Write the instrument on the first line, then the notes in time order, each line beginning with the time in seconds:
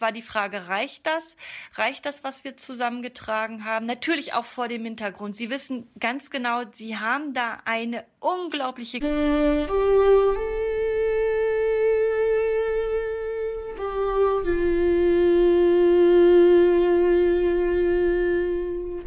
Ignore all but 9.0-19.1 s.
viola
9.01 D4
9.68 G4
10.35 A4
13.77 G4
14.44 F4